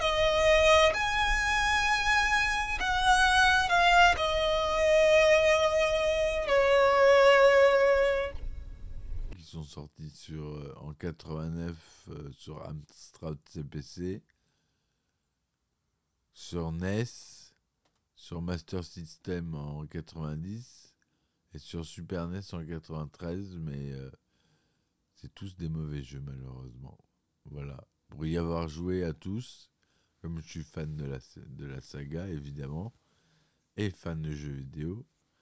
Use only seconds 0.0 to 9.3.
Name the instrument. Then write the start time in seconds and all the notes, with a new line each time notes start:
violin
0.00 D#5
0.94 G#5
2.79 F#5
3.68 F5
4.17 D#5
6.47 C#5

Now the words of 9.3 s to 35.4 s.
qui sont sortis sur, euh, en 89 euh, sur Amstrad CPC sur NES, sur Master System en 90 et sur Super NES en 93, mais euh, c'est tous des mauvais jeux malheureusement. Voilà. Pour y avoir joué à tous, comme je suis fan de la, de la saga évidemment, et fan de jeux vidéo,